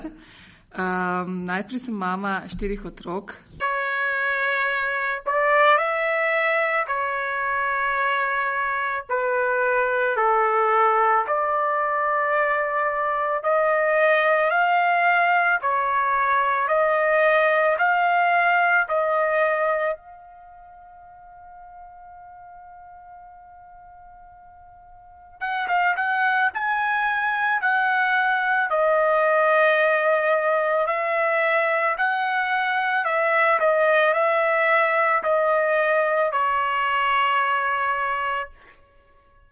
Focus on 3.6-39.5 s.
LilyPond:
\new Staff \with { instrumentName = "trumpet" } { \time 4/4 \tempo 4 = 55 cis''4. d''8 e''4 cis''4~ | cis''4 b'4 a'4 d''4~ | d''4 dis''4 f''4 cis''4 | dis''4 f''4 dis''4 f''4~ |
f''1 | fis''16 f''16 fis''8 gis''4 fis''4 dis''4~ | dis''4 e''4 fis''4 e''8 dis''8 | e''4 dis''4 cis''2 | }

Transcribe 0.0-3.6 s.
Um, najprej sem mama štirih otrok,